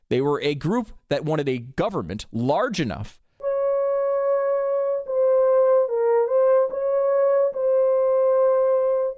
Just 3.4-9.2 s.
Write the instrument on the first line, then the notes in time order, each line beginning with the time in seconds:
horn
3.40 C#5
5.06 C5
5.88 A#4
6.27 C5
6.70 C#5
7.53 C5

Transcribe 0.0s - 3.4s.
They were a group that wanted a government large enough